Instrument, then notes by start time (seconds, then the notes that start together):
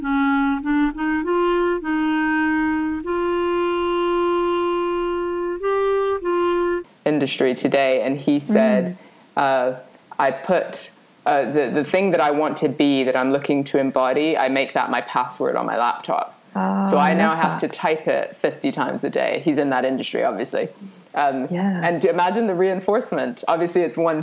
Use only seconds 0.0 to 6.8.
clarinet
0.00 C#4
0.61 D4
0.94 D#4
1.23 F4
1.80 D#4
3.03 F4
5.60 G4
6.21 F4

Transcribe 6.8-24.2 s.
industry today, and he said, mm. uh, I put uh, the, the thing that I want to be, that I'm looking to embody, I make that my password on my laptop. Oh, so I now have that. to type it 50 times a day. He's in that industry, obviously. Um, yeah. And imagine the reinforcement. Obviously, it's one